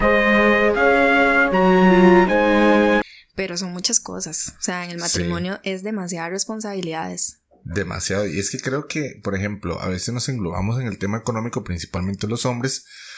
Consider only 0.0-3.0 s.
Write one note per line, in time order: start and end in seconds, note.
0.00 0.75 G#3
0.00 1.51 G#4
0.00 0.77 C5
0.00 0.74 D#5
0.75 1.51 C#4
0.75 2.27 C#5
0.75 1.50 F5
1.51 2.27 F#3
1.51 1.89 F#4
1.51 2.28 A#5
1.89 2.27 F4
2.27 3.02 G#3
2.27 3.02 D#4
2.27 3.02 C5
2.27 3.02 G#5